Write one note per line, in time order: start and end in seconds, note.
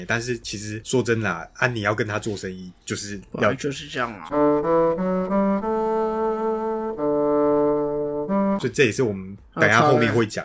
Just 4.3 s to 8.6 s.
4.30 4.62 D3
4.62 4.95 E3
4.96 5.29 F#3
5.29 5.60 G3
5.60 6.92 A3
6.96 8.27 D3
8.27 8.59 G3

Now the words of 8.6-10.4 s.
所以这也是我们等下后面会讲。